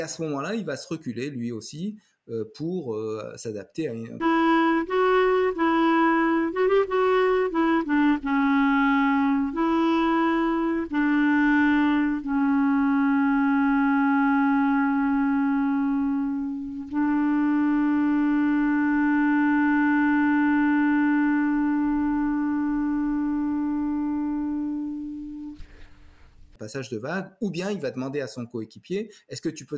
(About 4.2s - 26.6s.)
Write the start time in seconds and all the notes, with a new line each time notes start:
4.20 E4
4.86 F#4
5.55 E4
6.52 F#4
6.68 G4
6.87 F#4
7.50 E4
7.85 D4
8.22 C#4
9.52 E4
10.90 D4
12.21 C#4
16.88 D4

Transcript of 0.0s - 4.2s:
à ce moment-là, il va se reculer lui aussi euh, pour euh, s'adapter à un